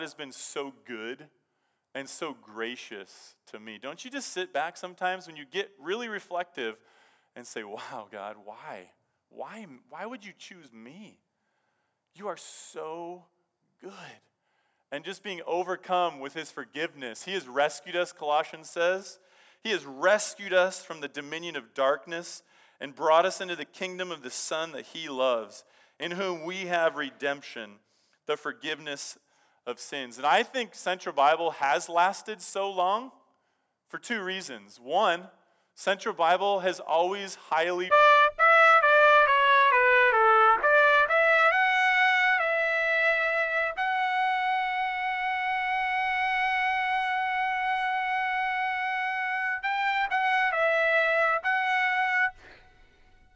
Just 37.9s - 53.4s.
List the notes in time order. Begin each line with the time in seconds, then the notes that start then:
37.90 D5
38.38 E5
38.81 D5
39.27 C#5
39.71 B4
40.12 A4
40.62 D5
41.08 E5
41.51 F#5
42.39 E5
43.76 F#5
49.62 G5
50.10 F#5
50.52 E5
51.43 F#5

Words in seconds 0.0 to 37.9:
has been so good and so gracious to me. Don't you just sit back sometimes when you get really reflective and say, Wow, God, why? Why, why would you choose me? You are so good. And just being overcome with his forgiveness. He has rescued us, Colossians says. He has rescued us from the dominion of darkness and brought us into the kingdom of the Son that He loves, in whom we have redemption, the forgiveness of sins. And I think Central Bible has lasted so long for two reasons. One, Central Bible has always highly